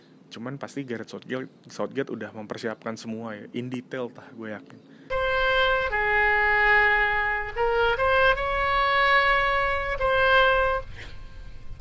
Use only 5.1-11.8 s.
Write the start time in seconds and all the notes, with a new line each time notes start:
5.10 C5
5.90 G#4
7.56 A#4
7.97 C5
8.35 C#5
9.99 C5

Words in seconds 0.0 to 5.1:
cuman pasti Gareth Southgate, Southgate udah mempersiapkan semua ya in detail tah gue yakin